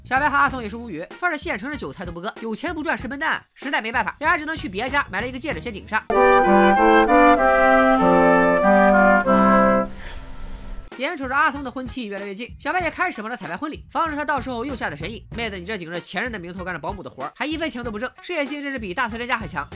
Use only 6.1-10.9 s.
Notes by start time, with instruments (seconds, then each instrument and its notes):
6.10 bassoon B3, clarinet G4, oboe D5, flute G5
6.42 bassoon G3, clarinet F4, oboe B4
6.75 bassoon A3, clarinet E4, oboe C5
7.05 bassoon B3, clarinet D4, oboe D5, flute F5
7.36 bassoon C4, clarinet C4, oboe G4, flute E5
7.98 bassoon F3, oboe A4, flute D5
8.59 bassoon G3, clarinet B3, oboe G4
8.92 oboe F4
9.22 bassoon C3, clarinet G3, oboe E4, flute C5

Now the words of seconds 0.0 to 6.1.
小白和阿松也是无语，放着现成的韭菜都不割，有钱不赚是笨蛋。实在没办法，俩人只能去别家买了一个戒指先顶上。